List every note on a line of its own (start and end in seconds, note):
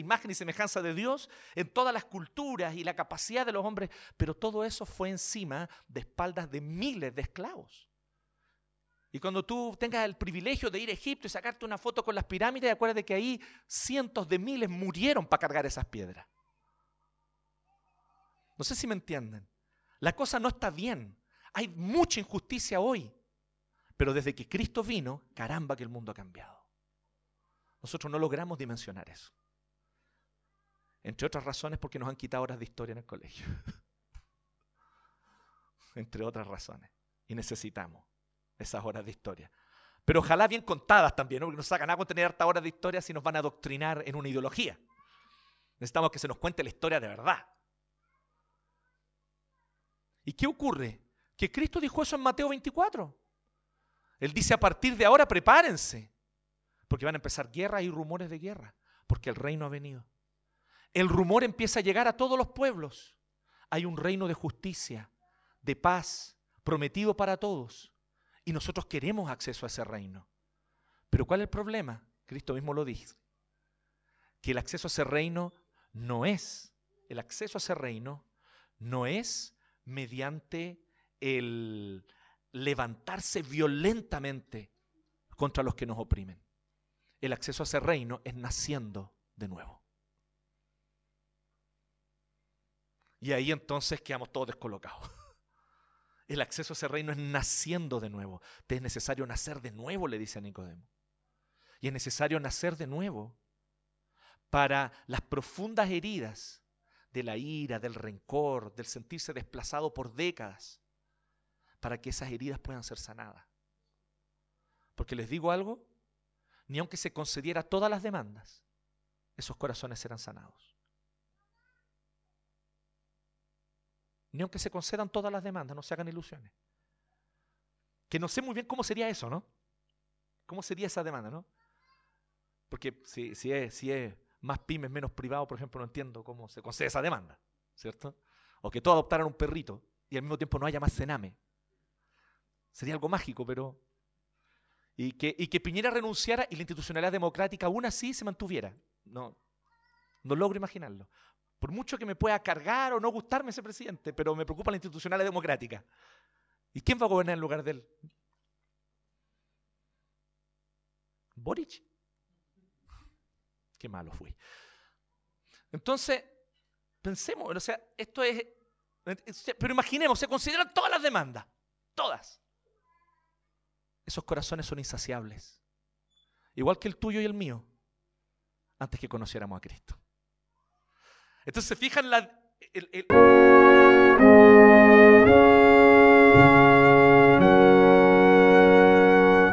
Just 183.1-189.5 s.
183.10 184.18 A#3
183.10 184.17 C#4
183.10 184.18 F#4
183.10 184.17 C#5
184.18 185.26 G#3
184.18 185.25 C4
184.18 187.39 G#4
184.18 185.25 D#5
185.25 186.33 C#4
185.25 189.52 C#4
185.25 187.39 F5
186.35 187.38 C#3
187.38 189.52 F#3
187.38 189.52 A#4
187.38 189.52 F#5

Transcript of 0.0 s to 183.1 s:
imagen y semejanza de Dios en todas las culturas y la capacidad de los hombres, pero todo eso fue encima de espaldas de miles de esclavos. Y cuando tú tengas el privilegio de ir a Egipto y sacarte una foto con las pirámides, acuérdate que ahí cientos de miles murieron para cargar esas piedras. No sé si me entienden. La cosa no está bien. Hay mucha injusticia hoy, pero desde que Cristo vino, caramba que el mundo ha cambiado. Nosotros no logramos dimensionar eso. Entre otras razones porque nos han quitado horas de historia en el colegio. Entre otras razones. Y necesitamos esas horas de historia. Pero ojalá bien contadas también, ¿no? porque nos sacan a tener hartas horas de historia si nos van a adoctrinar en una ideología. Necesitamos que se nos cuente la historia de verdad. ¿Y qué ocurre? Que Cristo dijo eso en Mateo 24. Él dice, a partir de ahora prepárense, porque van a empezar guerras y rumores de guerra, porque el reino ha venido. El rumor empieza a llegar a todos los pueblos. Hay un reino de justicia, de paz, prometido para todos. Y nosotros queremos acceso a ese reino. Pero ¿cuál es el problema? Cristo mismo lo dice. Que el acceso a ese reino no es, el acceso a ese reino no es mediante el levantarse violentamente contra los que nos oprimen. El acceso a ese reino es naciendo de nuevo. Y ahí entonces quedamos todos descolocados. El acceso a ese reino es naciendo de nuevo. Te es necesario nacer de nuevo, le dice a Nicodemo. Y es necesario nacer de nuevo para las profundas heridas de la ira, del rencor, del sentirse desplazado por décadas para que esas heridas puedan ser sanadas. Porque les digo algo, ni aunque se concediera todas las demandas, esos corazones serán sanados. Ni aunque se concedan todas las demandas, no se hagan ilusiones. Que no sé muy bien cómo sería eso, ¿no? ¿Cómo sería esa demanda, no? Porque si, si, es, si es más pymes, menos privado, por ejemplo, no entiendo cómo se concede esa demanda, ¿cierto? O que todos adoptaran un perrito y al mismo tiempo no haya más cename. Sería algo mágico, pero... Y que, y que Piñera renunciara y la institucionalidad democrática aún así se mantuviera. No, no logro imaginarlo. Por mucho que me pueda cargar o no gustarme ese presidente, pero me preocupa la institucionalidad democrática. ¿Y quién va a gobernar en lugar de él? ¿Boric? Qué malo fui. Entonces, pensemos, o sea, esto es... Pero imaginemos, se consideran todas las demandas, todas esos corazones son insaciables. Igual que el tuyo y el mío, antes que conociéramos a Cristo. Entonces, ¿se fijan el,